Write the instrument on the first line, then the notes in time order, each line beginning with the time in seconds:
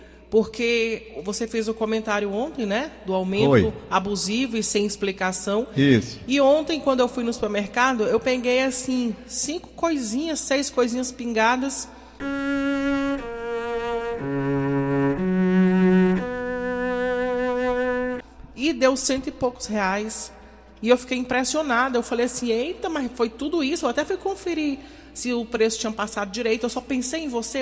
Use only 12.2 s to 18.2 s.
cello
12.20 C#4
13.19 A#3
14.19 C#3
15.16 F#3
16.19 B3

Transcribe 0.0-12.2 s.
Porque você fez o comentário ontem, né? Do aumento Foi. abusivo e sem explicação. Isso. E ontem, quando eu fui no supermercado, eu peguei assim, cinco coisinhas, seis coisinhas pingadas